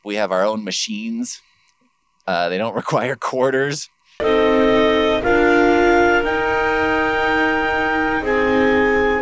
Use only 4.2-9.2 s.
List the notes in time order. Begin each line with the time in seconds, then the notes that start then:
4.20 C4 D#4 A4 D#5
5.22 D4 F4 A#4 F5
6.23 D#4 G5
8.21 C4 G#4 G#5